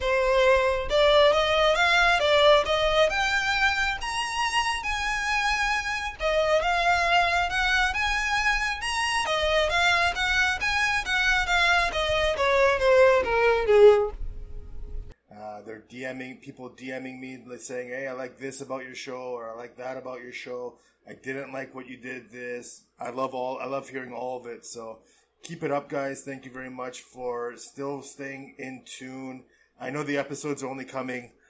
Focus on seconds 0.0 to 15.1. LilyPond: \new Staff \with { instrumentName = "violin" } { \time 4/4 \tempo 4 = 136 c''2 d''4 dis''4 | f''4 d''4 dis''4 g''4~ | g''4 ais''2 gis''4~ | gis''2 dis''4 f''4~ |
f''4 fis''4 gis''2 | ais''4 dis''4 f''4 fis''4 | gis''4 fis''4 f''4 dis''4 | cis''4 c''4 ais'4 gis'4 | }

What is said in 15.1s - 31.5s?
Uh, they're DMing people DMing me saying, "Hey, I like this about your show," or "I like that about your show." I didn't like what you did. This I love all. I love hearing all of it. So keep it up, guys. Thank you very much for still staying in tune. I know the episodes are only coming